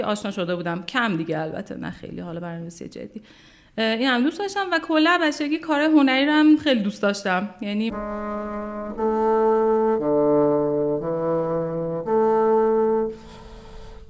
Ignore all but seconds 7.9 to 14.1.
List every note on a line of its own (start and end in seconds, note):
7.90 8.93 G#3
8.96 9.98 A3
9.98 10.99 D3
10.99 12.03 E3
12.04 13.08 A3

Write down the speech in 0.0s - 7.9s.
آشنا شده بودم. کم دیگه البته نه خیلی. حالا برنامه نویسی جدی این هم دوست داشتم و کلا بچگی کار هنری رو هم خیلی دوست داشتم. یعنی